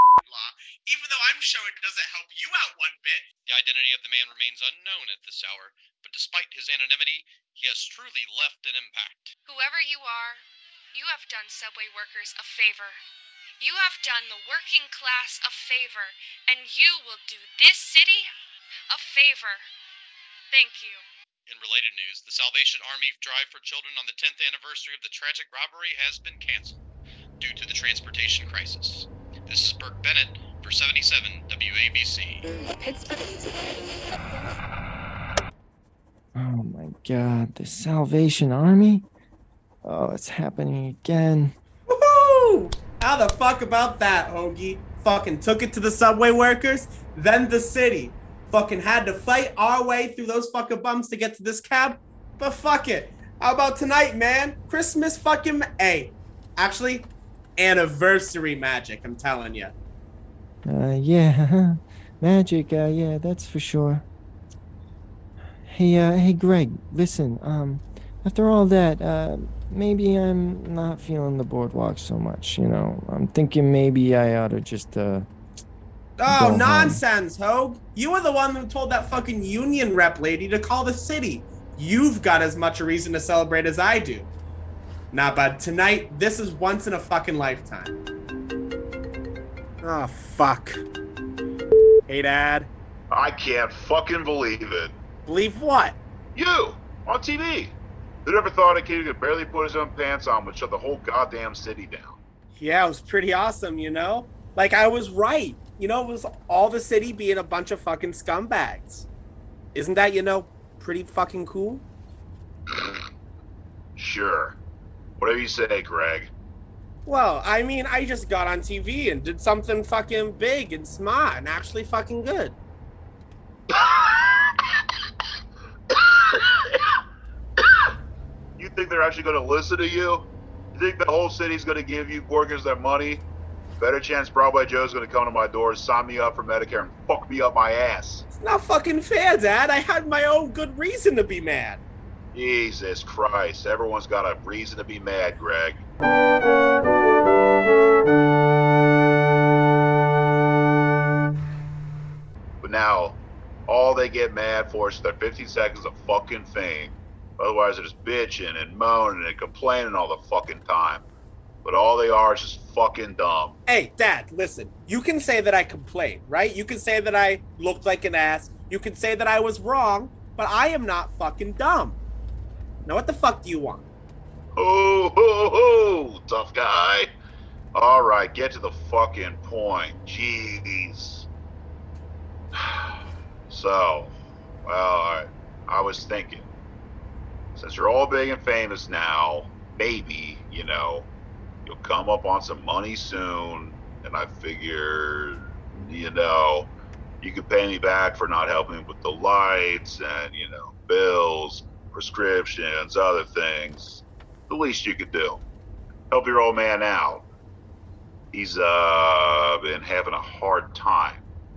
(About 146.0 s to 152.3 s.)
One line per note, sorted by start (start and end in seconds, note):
146.00 146.41 B3
146.00 146.41 D4
146.00 146.41 B4
146.00 146.40 G5
146.40 146.82 A#3
146.40 146.84 C#4
146.40 146.84 C#5
146.40 146.81 F#5
146.82 147.02 B3
146.82 147.64 D4
146.82 147.22 F#4
146.82 147.24 D5
147.02 147.22 A3
147.22 147.63 G3
147.22 147.63 B4
147.22 148.05 E5
147.63 148.03 A3
147.63 148.05 C#4
147.63 151.33 A4
148.03 151.32 D3
148.03 151.35 D4
148.03 151.34 F#5